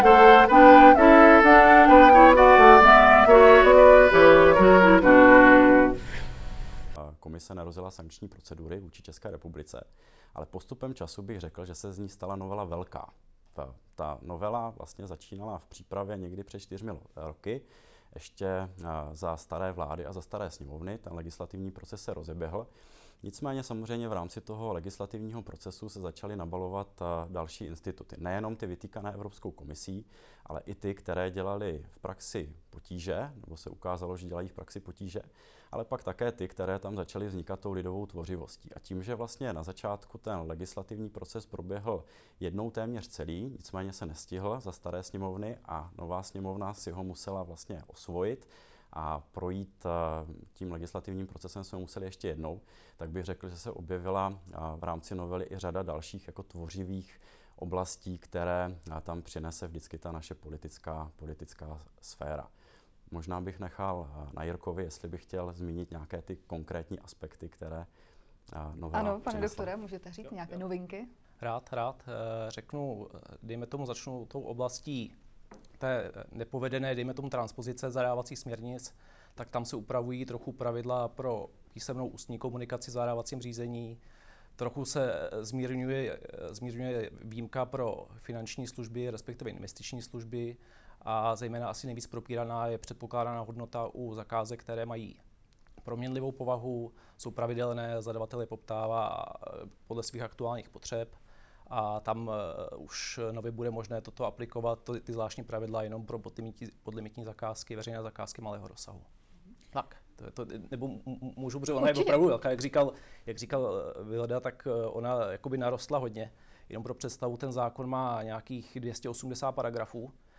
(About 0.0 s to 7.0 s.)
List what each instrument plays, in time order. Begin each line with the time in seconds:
0.00 bassoon A3, clarinet A4, oboe C5, flute F#5
0.47 bassoon B3, clarinet D4, oboe B4, flute G5
0.94 bassoon C#4, clarinet E4, oboe A4, flute E5
1.42 bassoon D4, clarinet D4, flute F#5
1.86 bassoon B3, oboe B4, flute G5
2.12 clarinet E4, oboe C#5
2.33 clarinet F#4, oboe D5, flute F#5
2.57 bassoon A3
2.80 bassoon G#3, clarinet B3, flute E5
3.25 bassoon A#3, clarinet F#4, oboe C#5
3.63 bassoon B3, flute D5
3.76 oboe B4
4.09 bassoon E3, clarinet G4, flute C#5
4.54 bassoon F#3, clarinet F#4, oboe A#4
4.81 clarinet E4
5.00 bassoon B2, clarinet D4, oboe F#4, flute B4